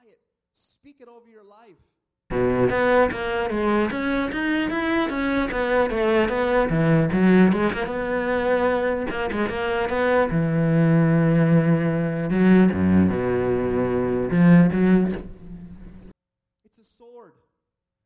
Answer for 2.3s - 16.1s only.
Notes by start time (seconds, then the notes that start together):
2.30 B2
2.70 B3
3.11 A#3
3.49 G#3
3.90 C#4
4.31 D#4
4.70 E4
5.09 C#4
5.51 B3
5.90 A3
6.29 B3
6.69 E3
7.12 F#3
7.52 G#3
7.72 A#3
7.86 B3
9.10 A#3
9.31 G#3
9.49 A#3
9.89 B3
10.31 E3
12.29 F#3
12.72 F#2
13.10 B2
14.30 F3
14.72 F#3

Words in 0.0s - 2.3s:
it. Speak it over your life.